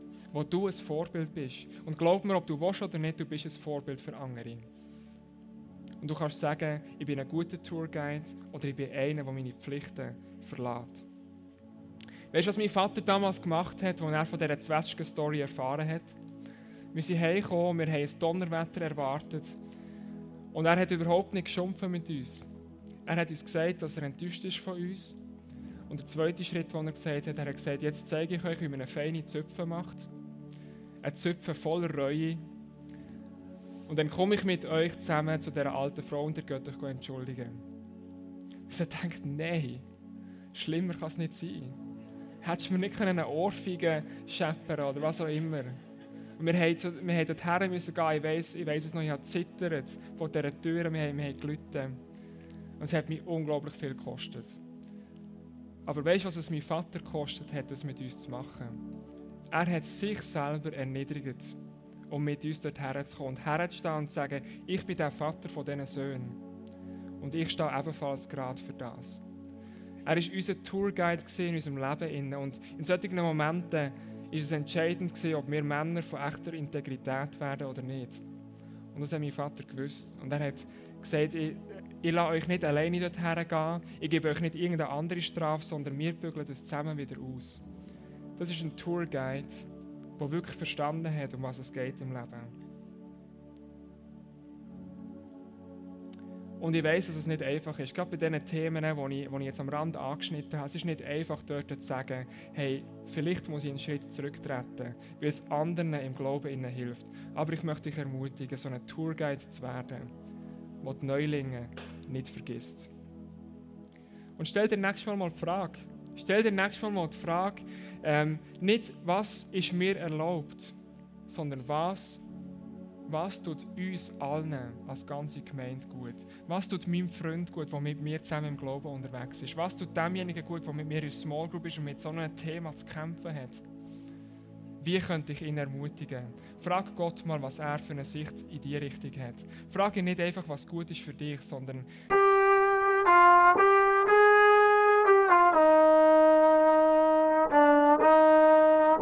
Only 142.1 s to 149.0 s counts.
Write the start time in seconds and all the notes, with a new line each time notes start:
142.10 G4
143.06 F4
143.57 G4
144.07 G#4
145.05 G4
145.29 F4
145.53 D#4
147.50 D4
148.00 D#4